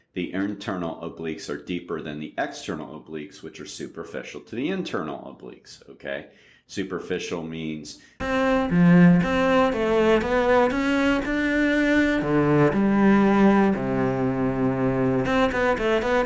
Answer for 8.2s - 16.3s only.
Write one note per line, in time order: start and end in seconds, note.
8.20 8.69 C4
8.70 9.20 F3
9.23 9.72 C4
9.72 10.21 A3
10.21 10.70 B3
10.70 11.21 C#4
11.25 12.22 D4
12.22 12.72 D3
12.73 13.73 G3
13.75 15.25 C3
15.25 15.50 C4
15.52 15.77 B3
15.78 16.02 A3
16.02 16.25 B3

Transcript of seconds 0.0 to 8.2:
The internal obliques are deeper than the external obliques, which are superficial to the internal obliques. Okay. Superficial means